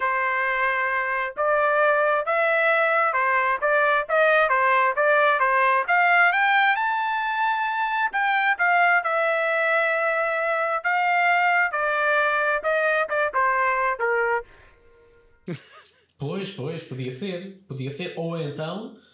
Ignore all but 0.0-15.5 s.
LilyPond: \new Staff \with { instrumentName = "trumpet" } { \time 4/4 \tempo 4 = 133 c''2. d''4~ | d''4 e''2 c''4 | d''4 dis''4 c''4 d''4 | c''4 f''4 g''4 a''4~ |
a''2 g''4 f''4 | e''1 | f''2 d''2 | dis''4 d''8 c''4. ais'4 | }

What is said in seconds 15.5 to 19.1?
Pois, pois, podia ser. Podia ser. Ou então